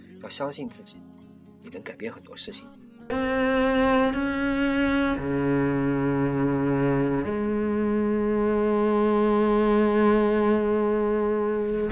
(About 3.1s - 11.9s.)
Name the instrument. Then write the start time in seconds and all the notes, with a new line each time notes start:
cello
3.10 C4
4.13 C#4
5.17 C#3
7.24 G#3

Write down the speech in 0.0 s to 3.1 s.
要相信自己，你能改变很多事情。